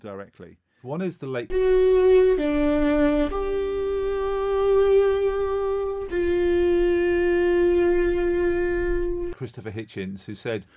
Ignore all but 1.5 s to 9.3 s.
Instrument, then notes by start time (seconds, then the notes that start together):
viola
1.50 F#4
2.37 D4
3.30 G4
6.10 F4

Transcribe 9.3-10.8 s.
Christopher Hitchens, who said,